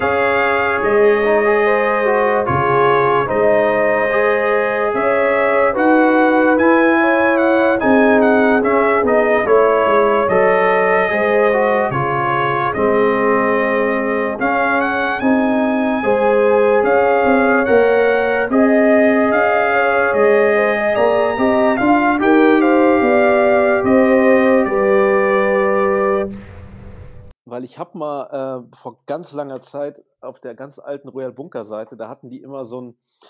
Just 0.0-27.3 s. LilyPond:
<<
  \new Staff \with { instrumentName = "trumpet" } { \time 4/4 \tempo 4 = 73 f''4 dis''2 cis''4 | dis''2 e''4 fis''4 | gis''4 fis''8 gis''8 fis''8 e''8 dis''8 cis''8~ | cis''8 dis''2 cis''4 dis''8~ |
dis''4. f''8 fis''8 gis''4.~ | gis''8 f''4 fis''4 dis''4 f''8~ | f''8 dis''4 ais''4 f''8 g''8 f''8~ | f''4 dis''4 d''2 | }
  \new Staff \with { instrumentName = "horn" } { \time 4/4 cis''2 c''4 gis'4 | c''2 cis''4 b'4~ | b'8 cis''4 gis'2 cis''8~ | cis''4. c''4 gis'4.~ |
gis'2.~ gis'8 c''8~ | c''8 cis''2 dis''4. | cis''4 c''16 dis''16 d''8 dis''8 f''8 ais'8 c''8 | d''4 c''4 b'2 | }
  \new Staff \with { instrumentName = "trombone" } { \time 4/4 gis'4. dis'16 gis'8. fis'8 f'4 | dis'4 gis'2 fis'4 | e'4. dis'4 cis'8 dis'8 e'8~ | e'8 a'4 gis'8 fis'8 f'4 c'8~ |
c'4. cis'4 dis'4 gis'8~ | gis'4. ais'4 gis'4.~ | gis'2 g'8 f'8 g'4~ | g'1 | }
  \new Staff \with { instrumentName = "tuba" } { \time 4/4 cis'4 gis2 cis4 | gis2 cis'4 dis'4 | e'4. c'4 cis'8 b8 a8 | gis8 fis4 gis4 cis4 gis8~ |
gis4. cis'4 c'4 gis8~ | gis8 cis'8 c'8 ais4 c'4 cis'8~ | cis'8 gis4 ais8 c'8 d'8 dis'4 | b4 c'4 g2 | }
>>